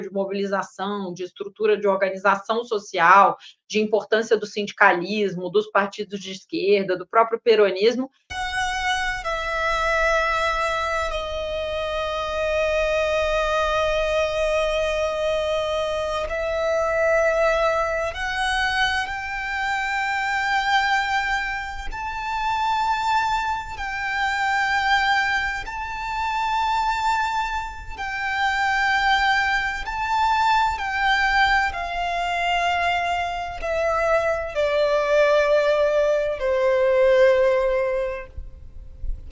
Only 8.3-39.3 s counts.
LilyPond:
\new Staff \with { instrumentName = "violin" } { \time 4/4 \tempo 4 = 64 fis''4 e''2 dis''4~ | dis''1~ | dis''8 e''2 fis''4 g''8~ | g''2~ g''8 a''4.~ |
a''8 g''2 a''4.~ | a''4 g''2 a''4 | g''4 f''2 e''4 | d''2 c''2 | }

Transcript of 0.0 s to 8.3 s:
de mobilização, de estrutura de organização social, de importância do sindicalismo, dos partidos de esquerda, do próprio peronismo,